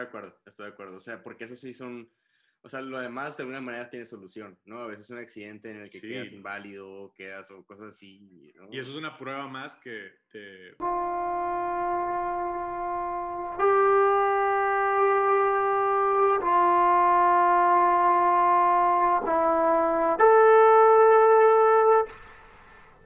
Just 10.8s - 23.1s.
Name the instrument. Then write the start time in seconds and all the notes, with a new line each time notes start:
trombone
10.80 F4
13.59 G4
16.40 F4
19.25 E4
20.18 A4